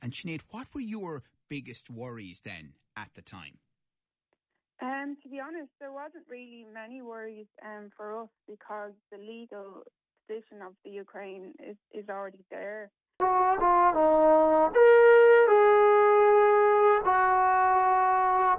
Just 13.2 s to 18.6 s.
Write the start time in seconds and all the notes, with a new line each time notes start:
13.20 F#4
13.60 F4
13.94 D#4
14.74 A#4
15.47 G#4
17.04 F#4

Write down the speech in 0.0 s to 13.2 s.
And Sinead, what were your biggest worries then at the time? Um, to be honest, there wasn't really many worries um, for us because the legal position of the Ukraine is, is already there.